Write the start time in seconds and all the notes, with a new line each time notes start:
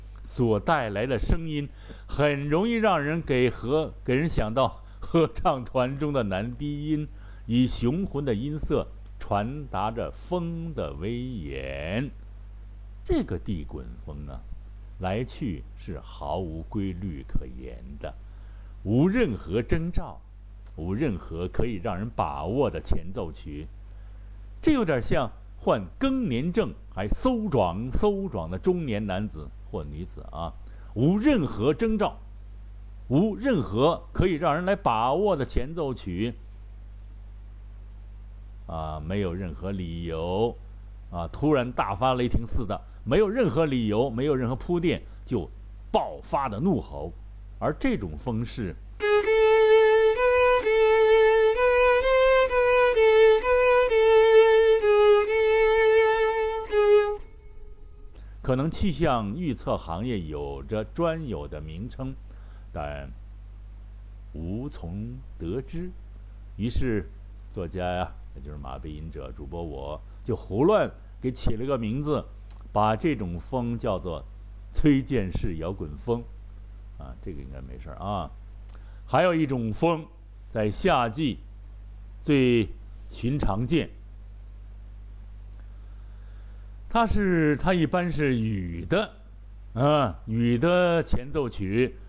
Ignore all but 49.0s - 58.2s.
49.00 G#4
49.25 A4
50.15 B4
50.64 A4
51.55 B4
52.01 C5
52.48 B4
52.94 A4
53.42 B4
53.88 A4
54.80 G#4
55.27 A4
56.70 G#4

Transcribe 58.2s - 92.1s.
可能气象预测行业有着专有的名称，但无从得知。于是，作家呀，也就是马背吟者主播，我就胡乱给起了个名字，把这种风叫做崔健式摇滚风。啊，这个应该没事儿啊。还有一种风，在夏季最寻常见。它是它一般是雨的，啊，雨的前奏曲。